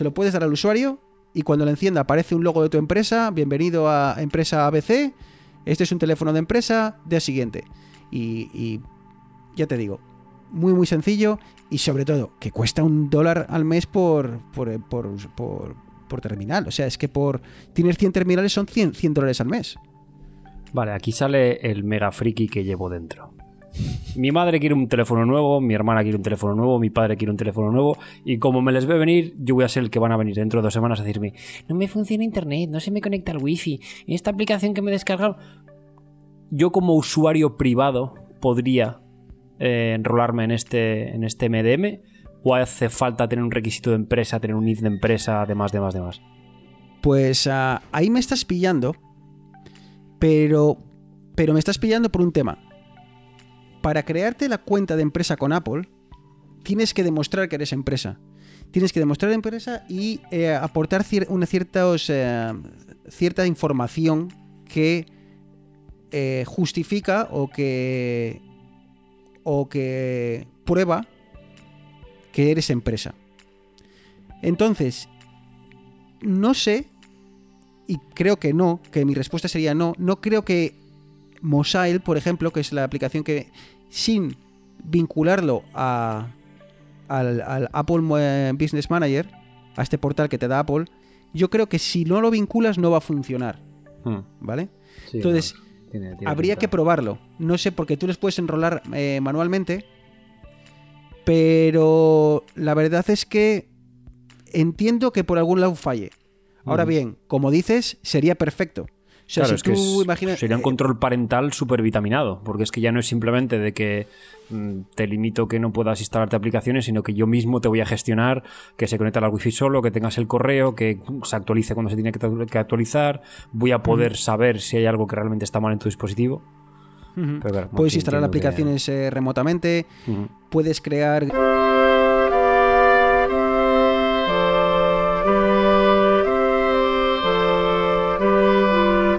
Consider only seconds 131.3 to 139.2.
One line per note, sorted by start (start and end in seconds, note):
131.30 132.28 C4
131.30 134.27 G4
131.30 132.30 C5
131.30 132.28 E5
132.28 133.28 B3
132.28 133.28 D5
132.28 133.27 F5
133.28 134.26 C4
133.28 135.24 C5
133.28 134.28 E5
134.26 135.24 F3
134.26 135.24 A4
134.26 136.23 D5
135.24 136.22 G3
135.24 137.21 G4
135.24 136.24 B4
136.23 137.22 C4
136.23 138.20 C5
136.23 136.72 E5
136.72 139.18 D5
137.22 138.18 F3
137.22 138.19 A4
138.18 139.17 G3
138.18 138.68 G4
138.18 139.18 B4
138.71 139.19 F4